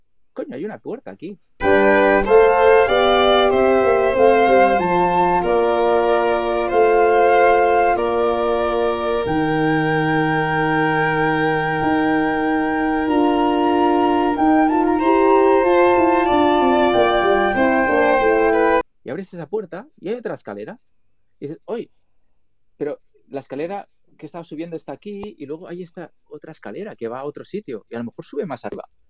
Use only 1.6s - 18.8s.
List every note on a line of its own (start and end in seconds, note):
1.60 2.26 G3
1.60 2.24 D4
1.60 2.23 B4
1.60 2.25 G5
2.24 2.88 A3
2.24 2.87 A4
2.24 2.88 C5
2.24 3.50 F5
2.87 3.52 B3
2.87 4.13 G4
2.87 3.49 D5
3.49 3.83 C4
3.49 5.41 C5
3.49 4.14 E5
3.83 4.15 A#3
4.13 4.47 A3
4.13 4.77 C4
4.13 4.79 F5
4.47 4.78 G3
4.78 5.42 F3
4.78 9.24 F4
4.78 5.42 A5
5.42 6.71 A#3
5.42 6.68 A#4
5.42 6.69 D5
6.68 7.95 A3
6.68 7.95 C5
6.68 7.96 F5
7.95 9.23 A#3
7.95 14.98 A#4
7.95 9.24 D5
9.24 11.81 D#3
9.24 13.07 D#4
9.24 13.07 G5
11.82 13.08 D#4
13.07 14.35 D4
13.07 14.35 F4
13.07 14.35 A#5
14.36 14.68 D#4
14.36 15.00 D#4
14.36 14.68 G5
14.68 15.01 F4
14.68 14.84 A5
14.85 15.64 A#5
14.98 15.63 E4
14.98 15.65 G4
14.98 16.26 C5
15.63 15.94 F4
15.63 17.55 F4
15.63 16.91 A5
15.97 16.29 E4
16.26 16.60 D4
16.26 17.53 D5
16.60 16.92 C4
16.92 17.21 A#3
16.92 18.81 G5
17.21 17.53 G3
17.55 17.86 C4
17.55 17.87 E4
17.55 18.52 C5
17.87 18.20 A#3
17.87 18.19 D4
18.20 18.81 A3
18.20 18.81 E4
18.52 18.81 B4